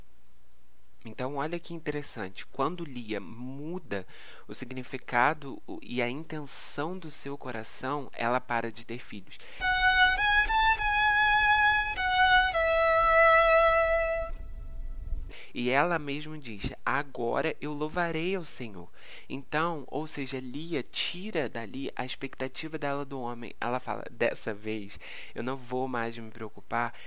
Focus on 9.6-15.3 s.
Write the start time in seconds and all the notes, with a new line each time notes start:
9.60 F#5
10.17 G#5
10.48 A5
10.78 G#5
11.96 F#5
12.53 E5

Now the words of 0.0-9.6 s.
Então, olha que interessante. Quando Lia muda o significado e a intenção do seu coração, ela para de ter filhos.